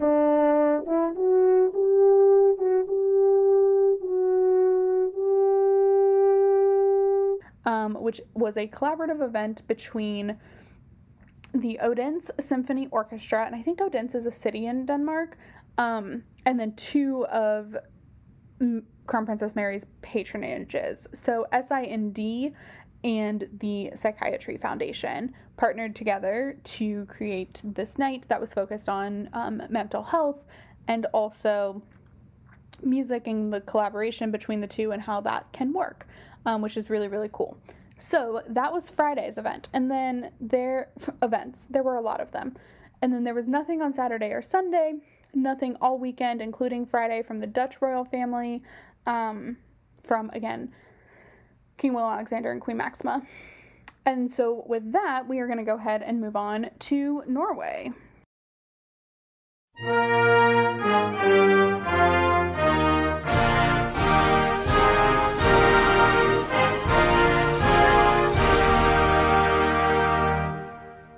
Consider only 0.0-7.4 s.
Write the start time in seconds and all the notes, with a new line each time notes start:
0.00 D4
0.86 E4
1.15 F#4
1.73 G4
2.57 F#4
2.87 G4
4.00 F#4
5.13 G4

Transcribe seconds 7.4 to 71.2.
um, which was a collaborative event between the Odense Symphony Orchestra, and I think Odense is a city in Denmark, um, and then two of Crown Princess Mary's patronages. So SIND and the Psychiatry Foundation partnered together to create this night that was focused on um, mental health and also music and the collaboration between the two and how that can work, um, which is really, really cool. So that was Friday's event. And then there events, there were a lot of them. And then there was nothing on Saturday or Sunday, nothing all weekend, including Friday from the Dutch royal family, um, from again, King Willem-Alexander and Queen Maxima. And so with that, we are going to go ahead and move on to Norway.